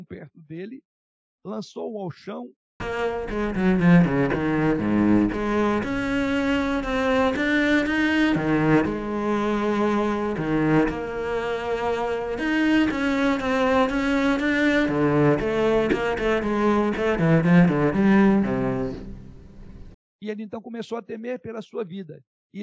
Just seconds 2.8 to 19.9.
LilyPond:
\new Staff \with { instrumentName = "cello" } { \time 4/4 \tempo 4 = 119 ais4 gis8 fis8 f8 cis8 dis4 | gis,4 gis4 cis'2 | c'4 d'4 dis'4 dis4 | gis2. dis4 |
ais2. dis'4 | cis'4 c'4 cis'4 d'4 | d4 a4 ais8 a8 gis4 | a8 e8 f8 d8 g4 c4 | }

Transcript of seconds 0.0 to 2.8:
perto dele, lançou-o ao chão